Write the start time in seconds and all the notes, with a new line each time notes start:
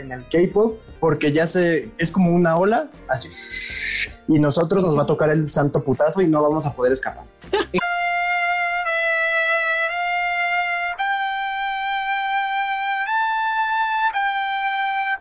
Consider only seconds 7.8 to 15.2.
7.80 F5
8.85 E5
9.89 F5
10.98 G5
13.06 A5
14.13 G5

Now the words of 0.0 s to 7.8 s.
en el K-pop porque ya se es como una ola, así. Y nosotros nos va a tocar el santo putazo y no vamos a poder escapar. En